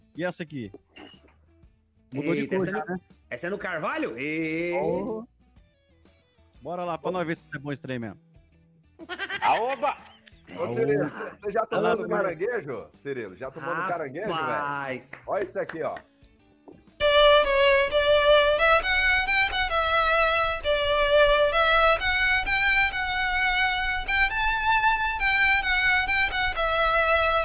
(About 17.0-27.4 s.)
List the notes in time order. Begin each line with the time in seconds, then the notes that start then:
17.00 D5
17.44 C#5
17.91 D5
18.58 E5
18.82 F#5
19.26 G5
19.52 F#5
19.69 E5
20.64 D5
21.52 E5
21.99 F#5
22.45 G5
22.92 F#5
24.07 G5
24.30 A5
25.19 G5
25.62 F#5
26.07 G5
26.31 F#5
26.56 E5